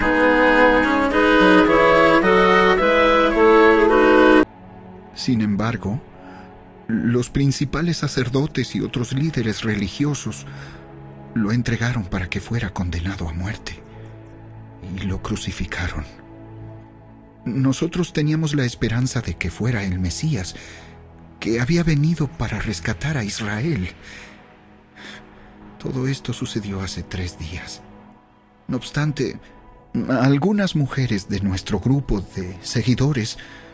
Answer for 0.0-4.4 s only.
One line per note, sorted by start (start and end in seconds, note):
0.00 1.37 G#3
0.00 0.84 B3
0.00 1.10 D#4
0.00 1.09 G#4
0.84 1.11 C#4
1.10 1.66 D#4
1.10 2.21 G#4
1.10 1.67 B4
1.39 1.64 F#3
1.64 2.20 E3
1.64 2.22 E4
1.64 2.22 C#5
2.21 2.77 F#3
2.21 2.78 F#4
2.21 2.77 A4
2.21 2.76 D#5
2.76 3.33 G#3
2.76 3.89 E4
2.76 3.34 B4
2.76 3.30 E5
3.30 4.43 A3
3.30 3.75 A4
3.30 3.85 C#5
3.75 3.89 G#4
3.88 4.43 D#4
3.88 4.43 F#4
3.88 4.43 B4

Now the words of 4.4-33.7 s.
Sin embargo, los principales sacerdotes y otros líderes religiosos lo entregaron para que fuera condenado a muerte y lo crucificaron. Nosotros teníamos la esperanza de que fuera el Mesías, que había venido para rescatar a Israel. Todo esto sucedió hace tres días. No obstante, algunas mujeres de nuestro grupo de seguidores